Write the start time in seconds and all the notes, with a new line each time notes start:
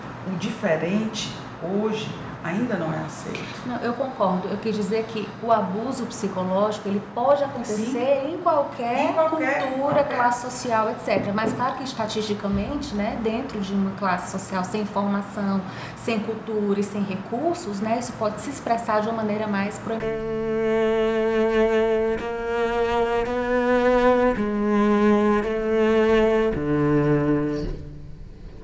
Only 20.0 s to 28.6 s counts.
20.00 A3
22.19 A#3
23.26 B3
24.36 G#3
25.43 A3
26.55 D3